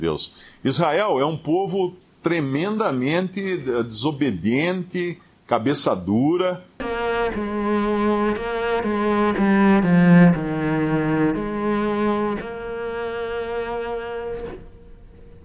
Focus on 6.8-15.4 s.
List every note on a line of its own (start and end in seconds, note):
6.80 7.31 A#3
7.34 8.36 G#3
8.36 8.83 A#3
8.83 9.34 G#3
9.37 9.83 G3
9.83 10.34 F3
10.35 11.35 D#3
11.35 12.37 G#3
12.41 14.44 A#3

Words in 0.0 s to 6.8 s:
Deus. Israel é um povo tremendamente eh, desobediente, cabeça dura.